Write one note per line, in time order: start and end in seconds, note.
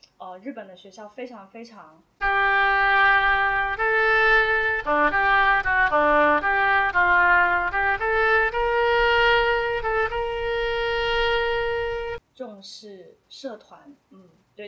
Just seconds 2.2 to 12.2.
2.20 3.77 G4
3.77 4.82 A4
4.85 5.10 D4
5.10 5.63 G4
5.64 5.90 F#4
5.90 6.41 D4
6.41 6.93 G4
6.93 7.71 F4
7.71 7.98 G4
7.99 8.52 A4
8.52 9.82 A#4
9.82 10.09 A4
10.10 12.18 A#4